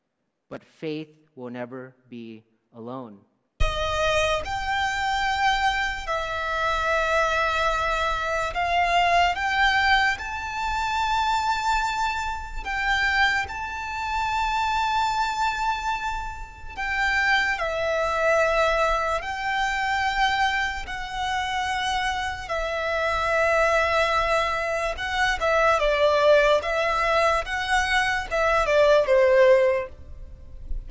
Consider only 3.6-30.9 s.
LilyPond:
\new Staff \with { instrumentName = "violin" } { \time 4/4 \tempo 4 = 73 dis''4 g''2 e''4~ | e''2 f''4 g''4 | a''2. g''4 | a''1 |
g''4 e''2 g''4~ | g''4 fis''2 e''4~ | e''2 fis''8 e''8 d''4 | e''4 fis''4 e''8 d''8 c''4 | }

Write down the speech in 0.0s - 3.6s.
But faith will never be alone.